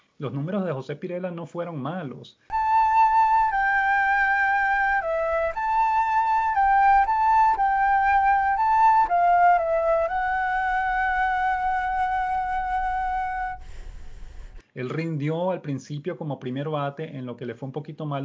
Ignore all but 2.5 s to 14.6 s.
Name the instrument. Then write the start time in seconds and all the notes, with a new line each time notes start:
flute
2.50 A5
3.51 G5
5.01 E5
5.54 A5
6.54 G5
7.06 A5
7.56 G5
8.56 A5
9.08 F5
9.58 E5
10.08 F#5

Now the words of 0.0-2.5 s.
los números de José Pirela no fueron malos.